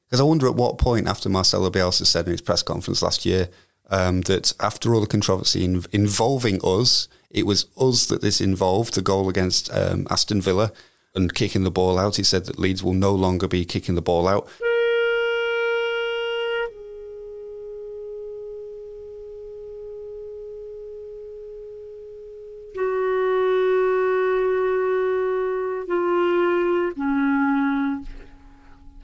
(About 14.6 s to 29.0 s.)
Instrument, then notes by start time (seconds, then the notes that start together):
clarinet
14.60 A#4
16.68 G#4
22.74 F#4
25.87 F4
26.95 C#4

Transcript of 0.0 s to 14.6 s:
Because I wonder at what point after Marcelo Bielsa said in his press conference last year um, that after all the controversy in, involving us, it was us that this involved, the goal against um, Aston Villa and kicking the ball out. He said that Leeds will no longer be kicking the ball out.